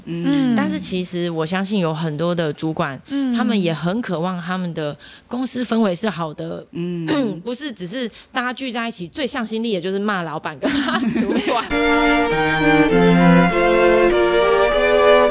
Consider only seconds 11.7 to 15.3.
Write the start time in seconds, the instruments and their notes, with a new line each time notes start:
11.70 cello A#3, viola D4, violin A#4 F5
12.29 cello D#3, viola D#4, violin G5
12.60 viola D4
12.86 cello F3, viola C4, violin A4 F5
13.19 violin B4
13.49 cello A3, viola F4, violin C5
14.10 cello A#3, violin A#4 D5
14.41 viola G4
14.69 cello B3, viola G#4, violin D5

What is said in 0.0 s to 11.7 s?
嗯但是其实我相信有很多的主管，嗯他们也很渴望他们的公司氛围是好的，嗯，不是只是大家聚在一起最向心力，也就是骂老板跟骂主管。